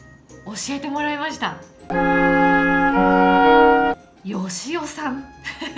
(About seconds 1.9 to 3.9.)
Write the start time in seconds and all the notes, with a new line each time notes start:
1.90 F3 C#4 G#4 G#5
2.92 F#3 A#4 F#5
3.42 D#3